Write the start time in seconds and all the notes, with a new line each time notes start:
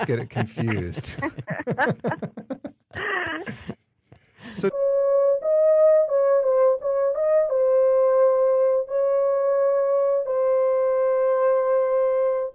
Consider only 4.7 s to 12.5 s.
4.70 C#5
5.42 D#5
6.08 C#5
6.43 C5
6.81 C#5
7.15 D#5
7.49 C5
8.87 C#5
10.26 C5